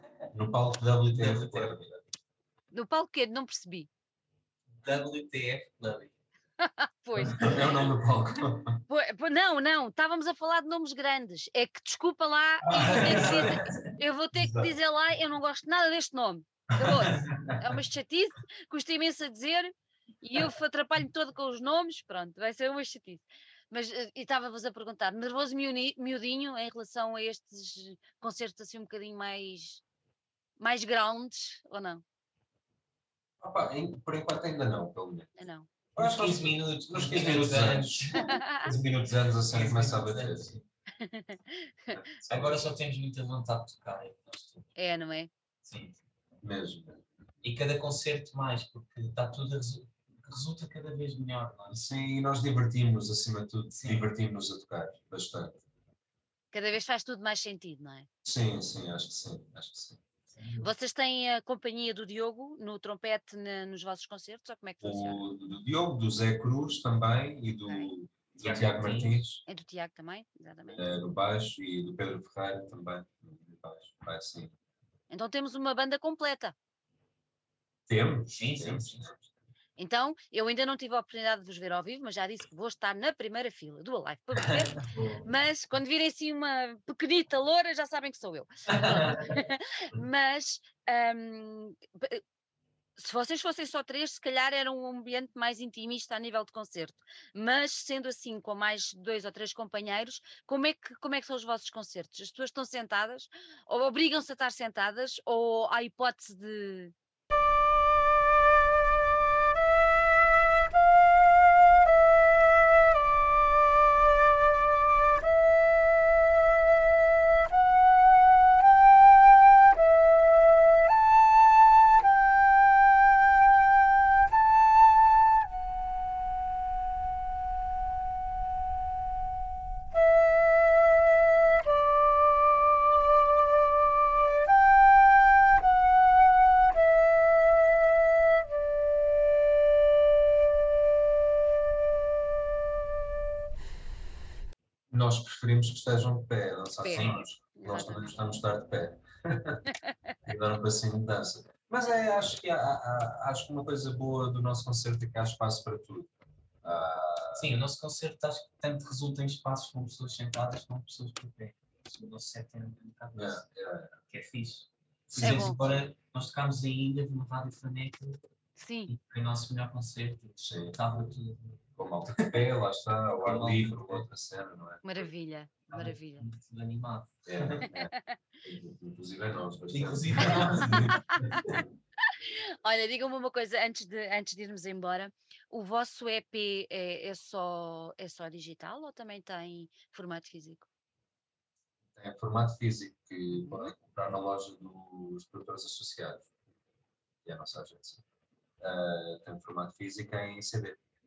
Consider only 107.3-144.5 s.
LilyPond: \new Staff \with { instrumentName = "flute" } { \time 4/4 \tempo 4 = 53 d''2 e''4 f''4 | e''4 d''2 e''4~ | e''4 fis''4 g''4 e''4 | a''4 g''2 a''4 |
fis''1 | e''4. d''2~ d''8 | g''4 fis''4 e''4. d''8~ | d''1 | }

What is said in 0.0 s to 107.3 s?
No palco WTF Club. No palco quê? Não percebi. WTF Club. Pois. É o nome do palco. Pois, pois, Não, não, estávamos a falar de nomes grandes. É que desculpa lá, eu vou ter que dizer, lá, eu não gosto nada deste nome. Acabou-se. É uma chatice, custa imenso a dizer e eu atrapalho-me todo com os nomes, pronto, vai ser uma chatice. Mas eh, estava-vos a perguntar, nervoso miudinho em relação a estes concertos assim um bocadinho mais, mais grounds, ou não? Opa, em- por enquanto ainda não, pelo menos. É não. Uns que 15 minutos, nos uns 15 15 minutos antes. 15 minutos antes a cena 15 começa a bater. antes. sim. Agora só temos muita vontade de tocar. é. É, não é? Sim. Mesmo. E cada concerto mais, porque está tudo a resu- resulta cada vez melhor, não é? Sim, e nós divertimos acima de tudo. Sim. Divertimos a tocar bastante. Cada vez faz tudo mais sentido, não é? Sim, sim, acho que sim. Acho que sim. Vocês têm a companhia do Diogo no trompete na- nos vossos concertos ou como é que funciona? O do Diogo, do Zé Cruz também e do, do Tiago Tiago Martins. Martins É do Tiago também? Exatamente. eh, no baixo e do Pedro Ferreira também no baixo. Vai sim. Então temos uma banda completa. Temos? Sim, sim, temos, sim. temos. Então, eu ainda não tive a oportunidade de vos ver ao vivo, mas já disse que vou estar na primeira fila do Alive para ver. Mas quando virem assim uma pequenita loura, já sabem que sou eu. Mas hum, b- se vocês fossem só três, se calhar era um ambiente mais intimista a nível de concerto. Mas sendo assim, com mais dois ou três companheiros, como é que, como é que são os vossos concertos? As pessoas estão sentadas, ou obrigam-se a estar sentadas, ou há hipótese de.